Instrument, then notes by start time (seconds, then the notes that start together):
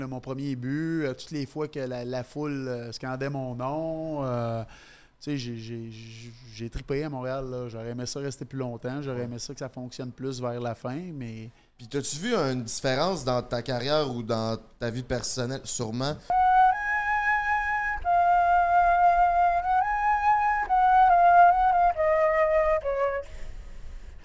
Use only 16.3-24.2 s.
flute
16.30 F#5
16.71 G#5
18.04 F5
19.62 F#5
19.80 G#5
20.67 F#5
21.09 F5
21.51 F#5
21.71 F5
21.95 D#5
22.82 C#5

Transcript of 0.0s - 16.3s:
Là. Mon premier but, euh, toutes les fois que la, la foule euh, scandait mon nom. euh, tu sais, j'ai- trippé à Montréal. J'aurais aimé ça rester plus longtemps. J'aurais aimé ça que ça fonctionne plus vers la fin. Mais Puis t'as-tu vu une différence dans ta carrière ou dans ta vie personnelle, sûrement,